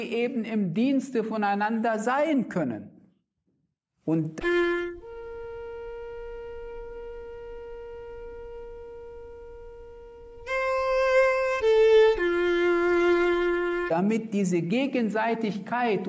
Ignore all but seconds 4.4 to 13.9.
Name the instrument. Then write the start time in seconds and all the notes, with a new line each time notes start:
violin
4.42 F4
5.00 A#4
10.46 C5
11.61 A4
12.17 F4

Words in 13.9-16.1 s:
damit diese Gegenseitigkeit